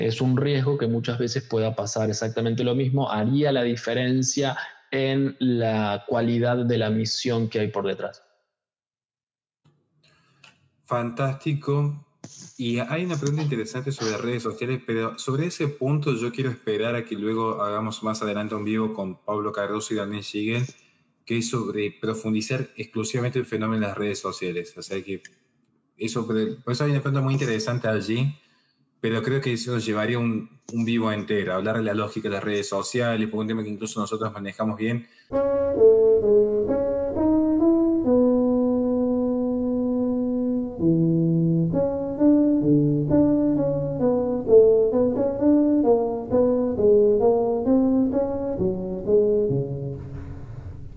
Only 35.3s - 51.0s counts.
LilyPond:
\new Staff \with { instrumentName = "tuba" } { \time 4/4 \tempo 4 = 131 cis'4 a4 gis4 cis'4 | dis'4 e'4 b2~ | b1 | e2 cis'4 d'4 |
d4 d'4 cis'4 b4 | a4 b8 cis'8 d'4 ais4 | b4 gis4 ais4 c'4 | cis'4 fis4 gis4 cis4 | }